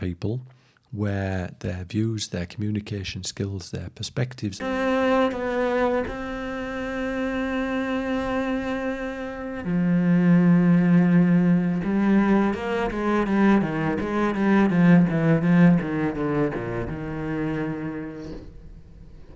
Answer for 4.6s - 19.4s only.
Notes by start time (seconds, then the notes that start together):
4.60 C4
5.31 B3
6.07 C4
9.64 F3
11.84 G3
12.54 A#3
12.91 G#3
13.26 G3
13.61 D#3
14.00 G#3
14.34 G3
14.69 F3
15.10 E3
15.41 F3
15.81 D#3
16.15 D3
16.54 A#2
16.87 D#3